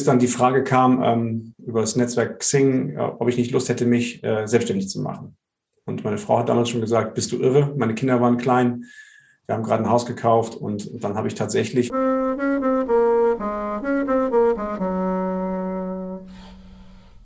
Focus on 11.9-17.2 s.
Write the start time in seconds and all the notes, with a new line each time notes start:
11.90 C4
12.36 C#4
12.60 C4
12.87 A#3
13.39 G#3
13.81 C#4
14.06 C4
14.30 A#3
14.56 G#3
14.78 F#3